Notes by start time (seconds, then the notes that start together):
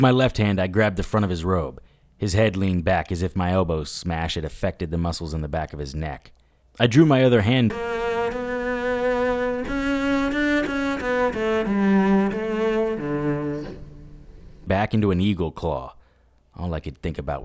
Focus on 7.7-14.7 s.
7.70 A#3
8.32 B3
9.67 C#4
10.32 D4
10.66 C#4
11.00 B3
11.33 A3
11.65 G3
12.32 A3
12.97 D3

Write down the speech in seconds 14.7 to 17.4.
back into an eagle claw. All I could think about